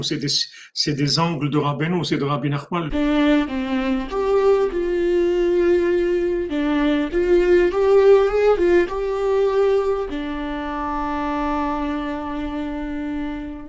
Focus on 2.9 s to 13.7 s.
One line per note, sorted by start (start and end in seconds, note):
2.92 3.48 D4
3.48 4.08 C4
4.10 4.70 G4
4.71 6.49 F4
6.49 7.09 D4
7.12 7.71 F4
7.71 8.28 G4
8.28 8.57 G#4
8.57 8.87 F4
8.88 10.08 G4
10.09 13.68 D4